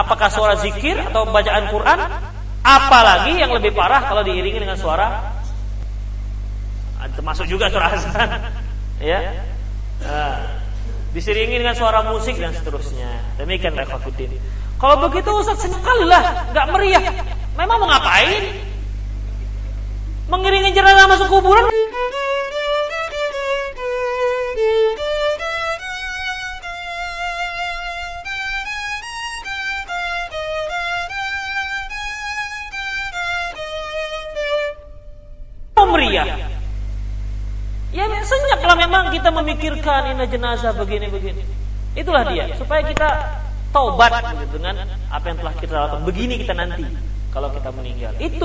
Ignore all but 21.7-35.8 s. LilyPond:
\new Staff \with { instrumentName = "violin" } { \time 4/4 \tempo 4 = 147 a'8 b'8 cis''4 d''4 e''8 d''8 | cis''4 b'2 a'4 | d''4 e''4 fis''2 | f''1 |
g''4 gis''4 ais''4 g''4 | f''4 dis''4 f''4 g''4~ | g''4 gis''2 g''4 | f''4 dis''2 d''4 | }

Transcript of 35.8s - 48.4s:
mau meriah. Ya senyap lah memang kita memikirkan ini jenazah begini-begini. Itulah dia, supaya kita taubat dengan apa yang telah kita lakukan. Begini kita nanti kalau kita meninggal. Itu